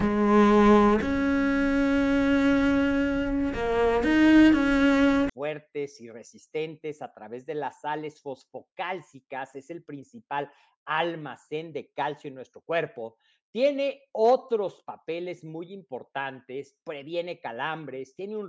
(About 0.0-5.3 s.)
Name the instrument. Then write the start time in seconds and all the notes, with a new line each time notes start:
cello
0.00 G#3
1.01 C#4
3.53 A#3
4.03 D#4
4.53 C#4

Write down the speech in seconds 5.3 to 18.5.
fuertes y resistentes a través de las sales fosfocálcicas, es el principal almacén de calcio en nuestro cuerpo. Tiene otros papeles muy importantes, previene calambres, tiene un